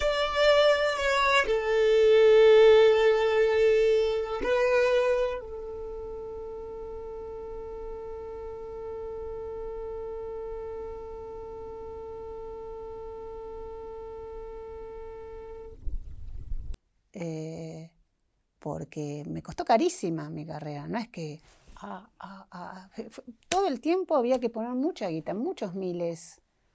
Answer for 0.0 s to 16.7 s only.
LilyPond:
\new Staff \with { instrumentName = "violin" } { \time 4/4 \tempo 4 = 122 d''2 cis''4 a'4~ | a'1~ | a'4 b'2 a'4~ | a'1~ |
a'1~ | a'1~ | a'1~ | a'1 | }